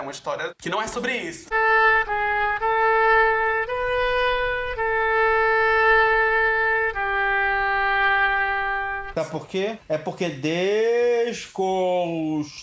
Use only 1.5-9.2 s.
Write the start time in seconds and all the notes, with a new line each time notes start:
1.50 A4
2.07 G#4
2.60 A4
3.67 B4
4.76 A4
6.93 G4